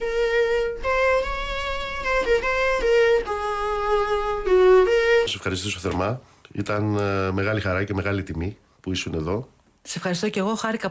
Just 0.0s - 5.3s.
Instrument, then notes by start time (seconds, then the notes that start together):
viola
0.01 A#4
0.83 C5
1.23 C#5
2.04 C5
2.25 A#4
2.42 C5
2.81 A#4
3.26 G#4
4.46 F#4
4.86 A#4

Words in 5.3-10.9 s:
σου ευχαριστήσω θερμά. Ήταν ε, μεγάλη χαρά και μεγάλη τιμή που ήσουν εδώ. Σε ευχαριστώ και εγώ. Χάρηκα